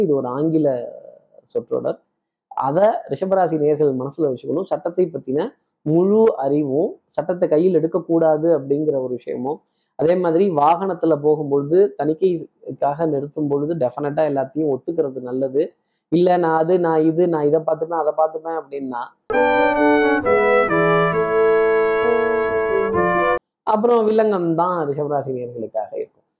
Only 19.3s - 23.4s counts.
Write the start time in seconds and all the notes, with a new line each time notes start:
19.30 B3 D4 B4 G5
19.55 C#4
19.75 D4 A4 F#5
20.01 C#4
20.21 G#3 B3 B4 E5
20.67 E3 E4 G#4 D5
21.11 A3 A4 C#5
22.02 A#3
22.48 A3
22.69 G3
22.92 F3 F4 D5
23.14 F4 B4